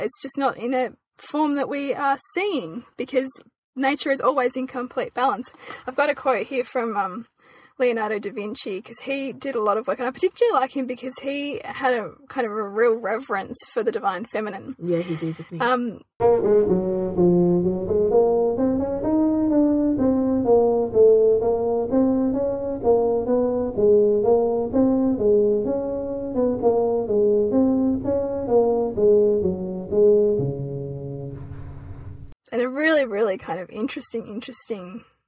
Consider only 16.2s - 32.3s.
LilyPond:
\new Staff \with { instrumentName = "tuba" } { \time 4/4 \tempo 4 = 127 ais8 gis8 fis4 f4 fis8 gis8 | ais4 c'8 cis'8 dis'4 d'4 | c'4 ais4 a4 ais4 | c'4 cis'4 ais4 b4 |
gis4 ais4 c'4 gis4 | cis'4. b8 ais4 gis4 | c'4 cis'4 ais4 gis4 | fis4 gis4 cis2 | }